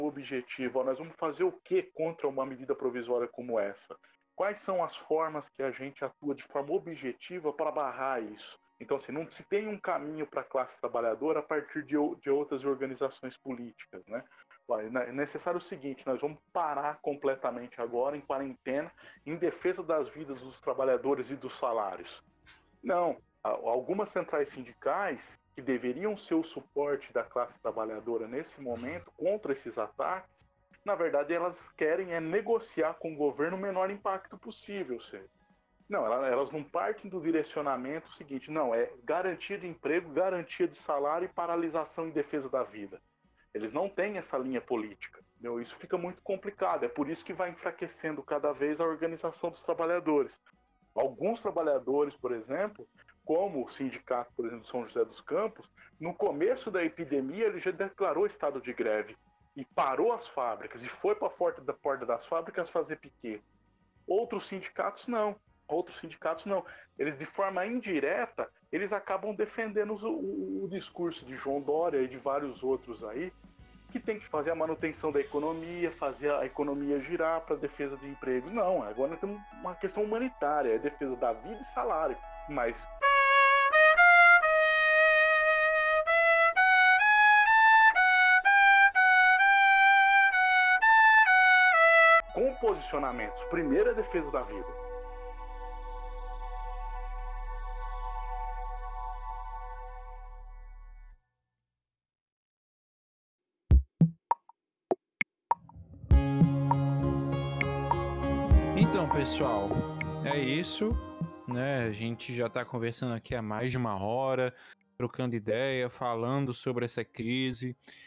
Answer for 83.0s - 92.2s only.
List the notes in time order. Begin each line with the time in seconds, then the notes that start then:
83.01 C#5
83.71 D#5
83.96 F5
84.41 D#5
86.06 E5
86.55 F#5
86.99 G#5
87.46 A5
87.94 F#5
88.44 G5
88.94 F#5
89.38 G5
90.32 F#5
90.81 A5
91.25 F#5
91.73 E5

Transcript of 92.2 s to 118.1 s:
com posicionamentos. Primeiro é defesa da vida. Então, pessoal, é isso né? A gente já está conversando aqui há mais de uma hora. trocando ideia, falando sobre essa crise.